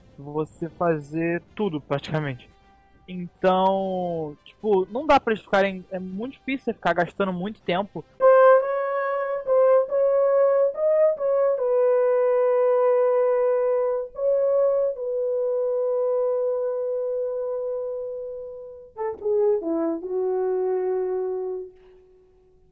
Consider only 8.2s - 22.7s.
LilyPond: \new Staff \with { instrumentName = "horn" } { \time 4/4 \tempo 4 = 142 c''4 cis''2 c''4 | cis''2 dis''4 cis''4 | b'1~ | b'2 cis''2 |
b'1~ | b'1~ | b'4. a'8 gis'4 e'4 | fis'1 | }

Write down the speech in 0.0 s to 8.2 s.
você fazer tudo praticamente. Então, tipo, não dá pra eles ficarem. É muito difícil você ficar gastando muito tempo